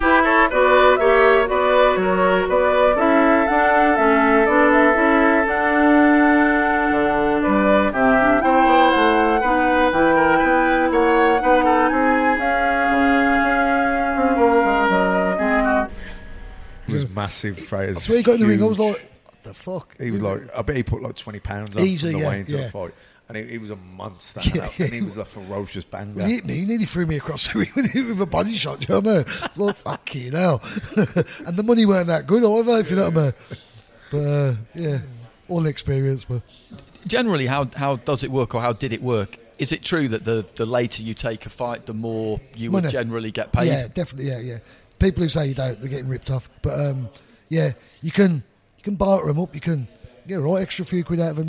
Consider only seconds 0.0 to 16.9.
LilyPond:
<<
  \new Staff \with { instrumentName = "flute" } { \time 4/4 \tempo 4 = 121 b'8 cis''8 d''4 e''4 d''4 | cis''4 d''4 e''4 fis''4 | e''4 d''8 e''4. fis''4~ | fis''2. d''4 |
e''4 g''4 fis''2 | g''2 fis''2 | gis''4 f''2.~ | f''2 dis''2 | }
  \new Staff \with { instrumentName = "oboe" } { \time 4/4 g'8 a'8 b'4 cis''4 b'4 | ais'4 b'4 a'2~ | a'1~ | a'2. b'4 |
g'4 c''2 b'4~ | b'8 ais'8 b'4 cis''4 b'8 a'8 | gis'1~ | gis'4 ais'2 gis'8 fis'8 | }
  \new Staff \with { instrumentName = "clarinet" } { \time 4/4 e'4 fis'4 g'4 fis'4~ | fis'2 e'4 d'4 | cis'4 d'4 e'4 d'4~ | d'1 |
c'8 d'8 e'2 dis'4 | e'2. dis'4~ | dis'4 cis'2.~ | cis'2. c'4 | }
  \new Staff \with { instrumentName = "bassoon" } { \time 4/4 e'4 b4 ais4 b4 | fis4 b4 cis'4 d'4 | a4 b4 cis'4 d'4~ | d'2 d4 g4 |
c4 c'8 b8 a4 b4 | e4 b4 ais4 b4 | c'4 cis'4 cis4 cis'4~ | cis'8 c'8 ais8 gis8 fis4 gis4 | }
>>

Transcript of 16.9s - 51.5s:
was massive, Fraser. I swear he got in the ring, I was like, what the fuck? He was like, I bet he put like 20 pounds on Easy, the yeah, way into yeah. the fight. And he, he was a monster. Yeah. and he was a ferocious banger. He hit me. He nearly threw me across the ring with with a body shot. Do you know what I mean? Like, fucking hell. and the money weren't that good either, if you know what I mean. But uh, yeah, all the experience. But Generally, how, how does it work or how did it work? Is it true that the, the later you take a fight, the more you would generally get paid? Yeah, definitely. Yeah, yeah. People who say you don't, they're getting ripped off. But um, yeah, you can you can barter them up. You can get right extra few quid out of them.